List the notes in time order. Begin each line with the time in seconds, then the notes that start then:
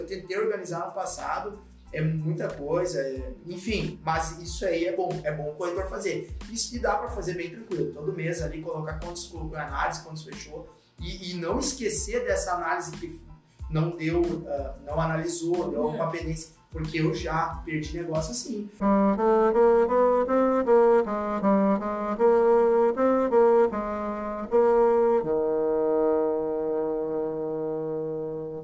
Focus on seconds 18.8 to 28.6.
18.80 G3
19.16 A3
19.52 A#3
19.87 B3
20.26 C4
20.65 A#3
21.05 G#3
21.41 G3
21.79 G#3
22.18 A#3
22.96 C4
23.30 A#3
23.71 G#3
24.50 A#3
25.22 D#3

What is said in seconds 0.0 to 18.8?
Eu tentei organizar no passado, é muita coisa, é... enfim. Mas isso aí é bom, é bom o corretor fazer. Isso que dá para fazer bem tranquilo. Todo mês ali colocar quantos colocou análise, quantos fechou. E, e não esquecer dessa análise que não deu, uh, não analisou, deu alguma pendência porque eu já perdi negócio assim.